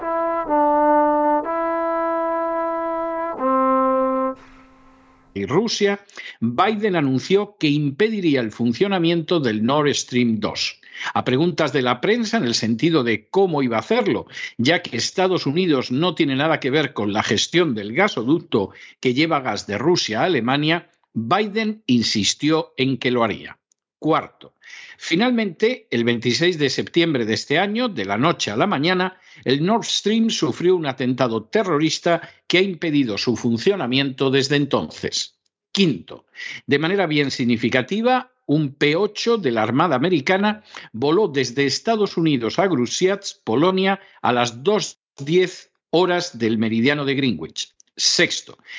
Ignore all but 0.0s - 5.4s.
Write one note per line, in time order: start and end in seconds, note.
0.00 0.47 E4
0.47 1.44 D4
1.44 3.37 E4
3.38 4.35 C4